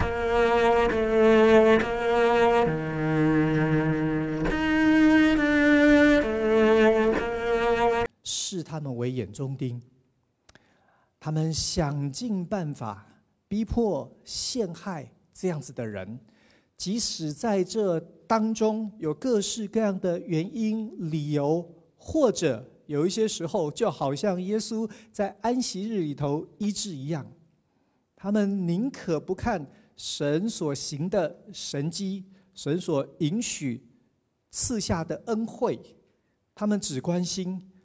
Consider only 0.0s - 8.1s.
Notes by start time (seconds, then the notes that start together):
0.00 A#3
0.90 A3
1.82 A#3
2.66 D#3
4.50 D#4
5.37 D4
6.22 A3
7.18 A#3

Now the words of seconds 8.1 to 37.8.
视他们为眼中钉。他们想尽办法逼迫、陷害这样子的人，即使在这当中有各式各样的原因、理由，或者有一些时候，就好像耶稣在安息日里头医治一样，他们宁可不看神所行的神迹，神所允许赐下的恩惠，他们只关心。